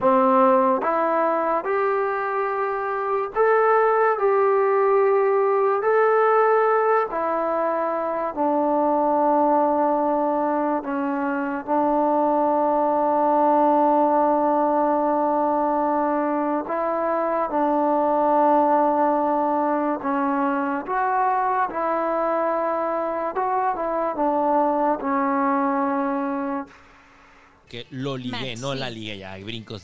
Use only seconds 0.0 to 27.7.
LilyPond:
\new Staff \with { instrumentName = "trombone" } { \time 4/4 \tempo 4 = 72 c'4 e'4 g'2 | a'4 g'2 a'4~ | a'8 e'4. d'2~ | d'4 cis'4 d'2~ |
d'1 | e'4 d'2. | cis'4 fis'4 e'2 | fis'8 e'8 d'4 cis'2 | }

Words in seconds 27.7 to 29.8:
que lo ligué, no sí. la ligué ya, brincos